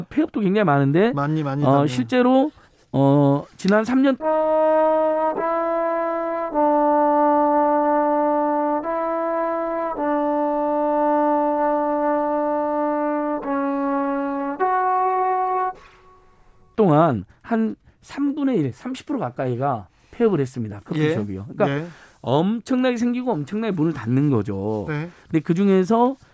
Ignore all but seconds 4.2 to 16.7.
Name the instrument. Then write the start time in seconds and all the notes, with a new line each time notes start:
trombone
4.20 D#4
5.36 E4
6.51 D4
8.83 E4
9.96 D4
13.44 C#4
14.59 F#4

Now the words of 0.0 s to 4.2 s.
폐업도 굉장히 많은데 많이 많이 어, 실제로 어, 지난 3년